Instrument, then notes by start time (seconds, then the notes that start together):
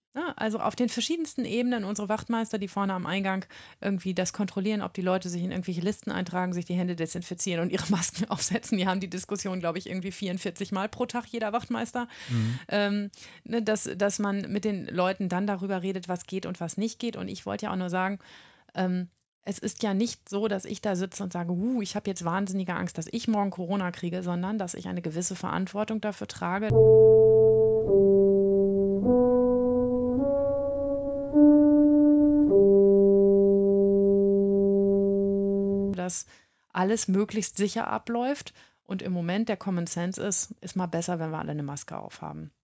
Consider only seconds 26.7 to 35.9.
tuba
26.70 A3
27.87 G3
29.04 B3
30.17 C#4
31.32 D4
32.48 G3